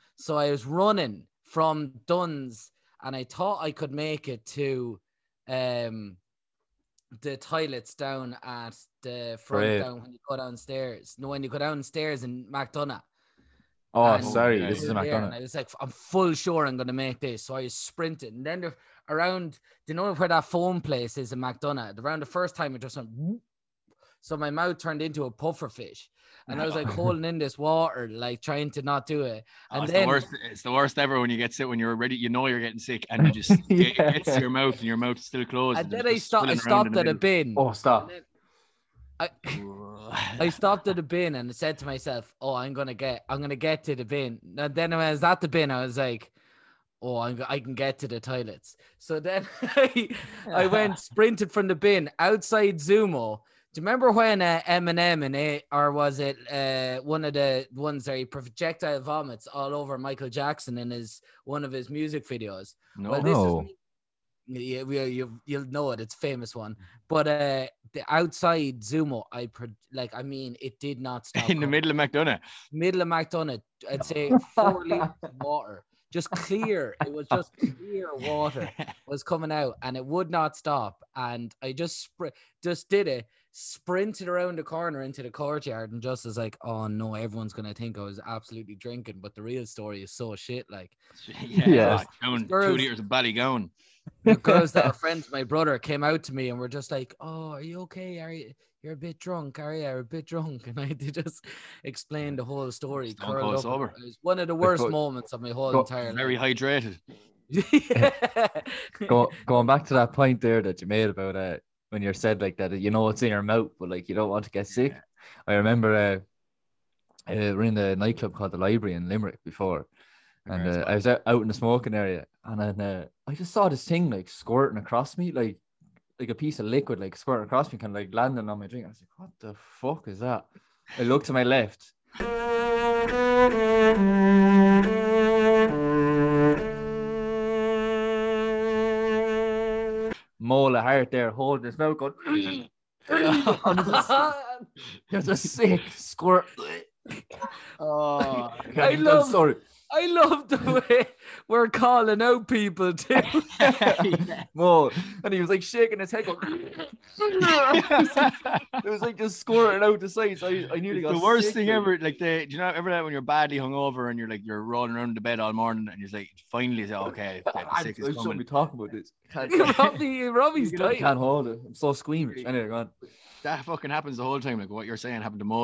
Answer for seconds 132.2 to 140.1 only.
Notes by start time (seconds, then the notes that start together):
132.20 A#3
133.09 B3
133.51 A3
133.95 G3
134.84 A3
135.69 D3
136.58 A3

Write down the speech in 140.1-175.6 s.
mole of heart there, holding his mouth, going. a, there's a sick squirt. oh, Can't even tell the love- story. I love the way we're calling out people too. Mo, and he was like shaking his head. Going, it was like just squirting out the sides. I, I nearly got the worst sick, thing like. ever. Like the, do you know ever that when you're badly hungover and you're like you're rolling around the bed all morning and you're like finally say okay, okay the I, I sick is shouldn't be talking about this. Can't, can't, Robbie, Robbie's dying. can't hold it. I'm so squeamish. Anyway, go on. That fucking happens the whole time. Like what you're saying happened to Mo.